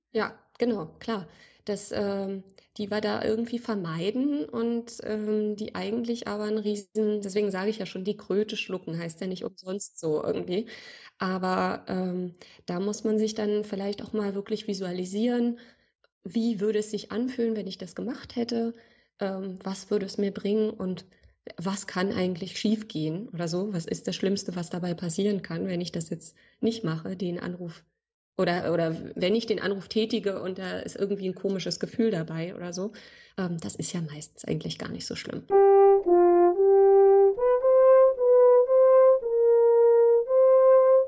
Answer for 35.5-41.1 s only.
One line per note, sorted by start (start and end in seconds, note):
35.50 36.03 G4
36.06 36.55 F4
36.55 37.34 G4
37.37 37.61 B4
37.61 38.14 C5
38.17 38.66 B4
38.66 39.19 C5
39.22 40.26 A#4
40.26 41.06 C5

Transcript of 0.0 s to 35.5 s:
Ja, genau, klar. Das, ähm, die wir da irgendwie vermeiden und ähm, die eigentlich aber ein riesen, deswegen sage ich ja schon, die Kröte schlucken, heißt ja nicht umsonst so irgendwie. Aber ähm, da muss man sich dann vielleicht auch mal wirklich visualisieren, wie würde es sich anfühlen, wenn ich das gemacht hätte, ähm, was würde es mir bringen und was kann eigentlich schiefgehen oder so? Was ist das Schlimmste, was dabei passieren kann, wenn ich das jetzt nicht mache, den Anruf oder oder wenn ich den Anruf tätige und da ist irgendwie ein komisches Gefühl dabei oder so, ähm, das ist ja meistens eigentlich gar nicht so schlimm.